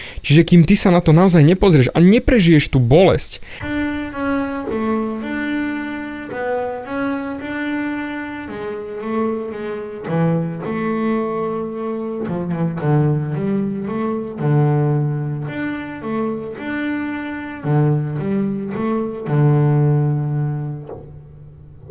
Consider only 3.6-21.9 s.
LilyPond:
\new Staff \with { instrumentName = "double bass" } { \time 4/4 \tempo 4 = 111 d'4 cis'4 a4 d'4~ | d'4 b4 cis'4 d'4~ | d'4 gis4 a4 gis4 | e4 a2. |
f8 e8 d4 g4 a4 | d2 d'4 a4 | d'2 d4 g4 | a4 d2. | }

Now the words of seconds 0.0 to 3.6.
Čiže kým ty sa na to naozaj nepozrieš a neprežiješ tú bolesť,